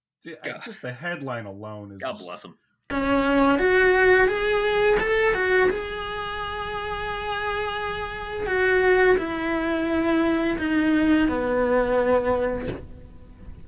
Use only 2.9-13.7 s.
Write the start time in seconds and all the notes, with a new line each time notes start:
2.90 C#4
3.58 F#4
4.27 G#4
4.99 A4
5.34 F#4
5.69 G#4
8.46 F#4
9.18 E4
10.58 D#4
11.28 B3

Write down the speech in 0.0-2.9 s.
God. just the headline alone is God bless them.